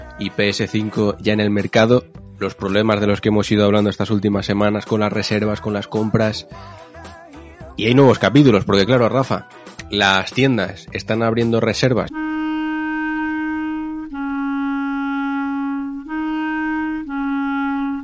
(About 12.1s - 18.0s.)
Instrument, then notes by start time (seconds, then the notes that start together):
clarinet
12.10 D#4
14.10 C#4
16.05 D#4
17.04 C#4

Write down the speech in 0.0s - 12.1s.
y PS5 ya en el mercado, los problemas de los que hemos ido hablando estas últimas semanas con las reservas, con las compras. Y hay nuevos capítulos, porque claro, Rafa, las tiendas están abriendo reservas.